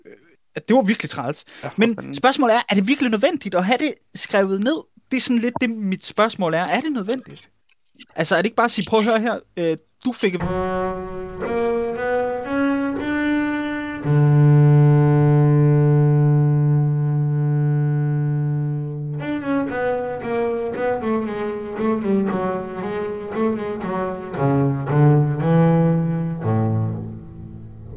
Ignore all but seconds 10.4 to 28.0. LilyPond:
\new Staff \with { instrumentName = "double bass" } { \time 4/4 \tempo 4 = 116 fis2 ais4 b4 | cis'4 d'2 d4~ | d1~ | d1~ |
d4 d'8 cis'8 b4 ais4 | b8 a8 gis4 a8 g8 fis4 | gis4 a8 gis8 fis4 cis4 | d4 e2 a,4 | }